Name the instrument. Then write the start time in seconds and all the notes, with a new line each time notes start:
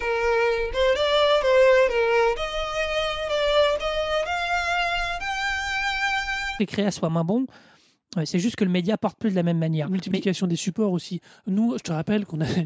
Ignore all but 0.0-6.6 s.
violin
0.00 A#4
0.73 C5
0.95 D5
1.42 C5
1.88 A#4
2.36 D#5
3.29 D5
3.79 D#5
4.25 F5
5.20 G5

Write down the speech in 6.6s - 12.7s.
les créas soient moins bons, euh, c'est juste que le média porte plus de la même manière. Mais Multiplication des supports aussi. Nous, je te rappelle qu'on a